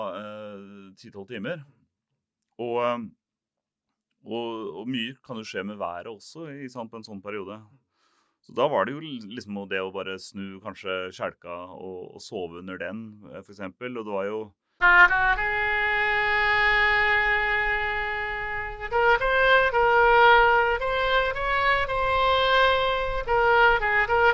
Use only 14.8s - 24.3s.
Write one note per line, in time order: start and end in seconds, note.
14.80 15.08 F4
15.09 15.36 F#4
15.36 18.91 G#4
18.91 19.18 A#4
19.20 19.72 C5
19.72 20.80 A#4
20.80 21.34 C5
21.34 21.87 C#5
21.87 23.23 C5
23.26 23.80 A#4
23.80 24.07 G#4
24.08 24.33 A#4